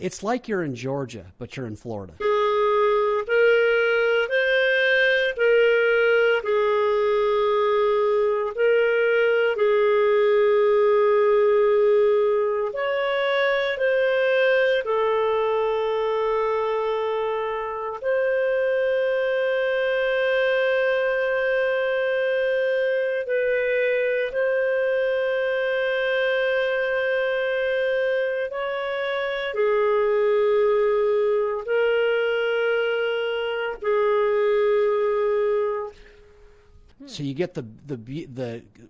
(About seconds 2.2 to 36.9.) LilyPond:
\new Staff \with { instrumentName = "clarinet" } { \time 4/4 \tempo 4 = 57 gis'4 ais'4 c''4 ais'4 | gis'2 ais'4 gis'4~ | gis'2 cis''4 c''4 | a'2. c''4~ |
c''1 | b'4 c''2.~ | c''4 cis''4 gis'2 | ais'2 gis'2 | }